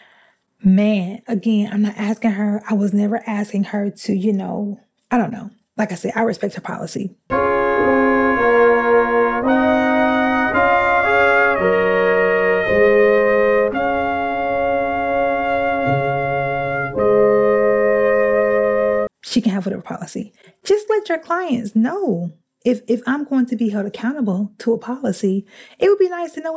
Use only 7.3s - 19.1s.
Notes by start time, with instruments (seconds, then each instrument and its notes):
7.30 tuba C#4, trombone F4, horn G#4, trumpet C#5
7.84 tuba C4
8.36 tuba A#3, horn A#4
9.42 tuba C4, trombone D#4, horn D#5, trumpet F#5
10.52 tuba C#4, trombone F4, trumpet F5
11.02 trombone G#4, horn C#5
11.55 tuba F#3, trombone A#4, trumpet D#5
12.65 tuba G#3, trombone G#4, horn C5
13.72 tuba C#4, horn C#5, trumpet F5
15.86 tuba C#3
16.93 tuba G#3, horn C5, trumpet D#5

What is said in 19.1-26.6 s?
She can have whatever policy. Just let your clients know if if I'm going to be held accountable to a policy, it would be nice to know